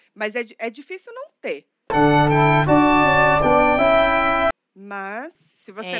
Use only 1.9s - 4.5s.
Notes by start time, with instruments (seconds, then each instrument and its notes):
1.90 tuba D3, trombone D4, flute A4, oboe F#5
2.29 trombone E4, oboe G5
2.66 tuba D4, trombone F#4, flute D5, oboe A5
3.03 tuba C#4
3.42 tuba B3, trombone D4, oboe G5
3.77 tuba C#4, trombone E4, flute E5